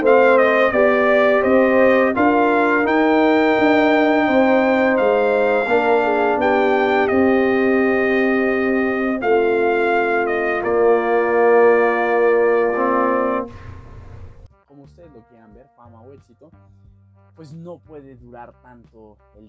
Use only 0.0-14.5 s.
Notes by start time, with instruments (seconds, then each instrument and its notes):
0.00 tuba A3, trombone C4, horn C5, trumpet F5
0.37 trumpet D#5
0.71 tuba B3, trombone G4, trumpet D5, horn D5
1.41 tuba C4, horn C5, trumpet D#5
2.14 tuba D4, trombone F4, horn A#4, trumpet F5
2.83 trombone D#4, tuba D#4, trumpet G5
3.58 tuba D4
4.26 tuba C4, horn C5
4.96 tuba G#3, trumpet F5
5.65 tuba A#3, trombone D4, horn A#4
6.04 horn G#4
6.37 tuba B3, horn G4, trumpet G5
7.07 trombone C4, tuba C4, trumpet D#5
9.21 tuba A3, horn F4, trumpet F5
10.26 trumpet D#5
10.61 trombone A#3, tuba A#3, trumpet D5
12.76 trombone C4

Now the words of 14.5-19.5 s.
como ustedes lo quieran ver, fama o éxito, pues no puede durar tanto el